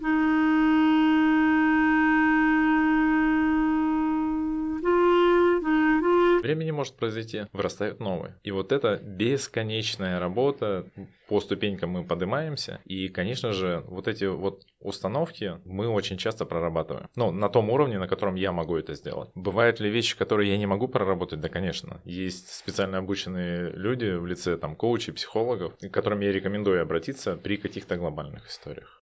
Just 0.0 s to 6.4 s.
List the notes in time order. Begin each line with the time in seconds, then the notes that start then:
0.00 D#4
4.81 F4
5.61 D#4
6.00 F4